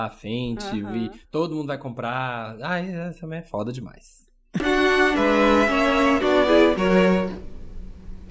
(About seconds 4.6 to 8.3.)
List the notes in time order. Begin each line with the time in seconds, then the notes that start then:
4.60 D4 F#4 F#5
5.15 G#3 B4 E5
5.66 A#3 C#4 C#5
6.20 B3 D4 F#4 D5
6.47 E4 G#4
6.76 F#3 F#4 A#4 C#5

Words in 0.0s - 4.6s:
a Fenty, vi, todo mundo vai comprar. Ai, essa também é foda demais.